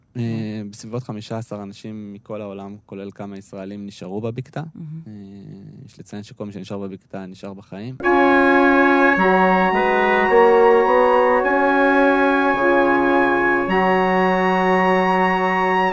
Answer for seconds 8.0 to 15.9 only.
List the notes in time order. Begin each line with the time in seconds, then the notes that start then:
8.00 C#4 F4 C#5 G#5
9.16 F#3 F#4 A#5
9.71 G#3 B4
10.28 A#3 C#5
10.85 B3
11.43 C#4 G#5
12.53 C#3 F4
13.67 F#3 F#4 A#5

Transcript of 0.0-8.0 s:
Uh, בסביבות 15 אנשים מכל העולם, כולל כמה ישראלים, נשארו בבקתה. Uh, יש לציין שכל מי שנשאר בבקתה נשאר בחיים.